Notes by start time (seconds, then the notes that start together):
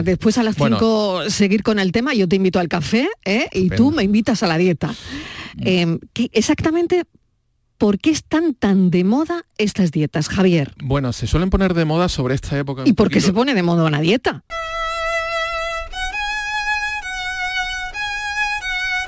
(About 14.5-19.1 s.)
14.50 E5
15.92 F#5
16.12 G#5
17.01 F#5
17.93 G#5
18.61 F#5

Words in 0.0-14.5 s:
después a las Bueno. 5 seguir con el tema. Yo te invito al café ¿eh? y tú me invitas a la dieta. Eh, ¿qué- exactamente, ¿por qué están tan de moda estas dietas, Javier? Bueno, se suelen poner de moda sobre esta época. ¿Y por qué se pone de moda una dieta?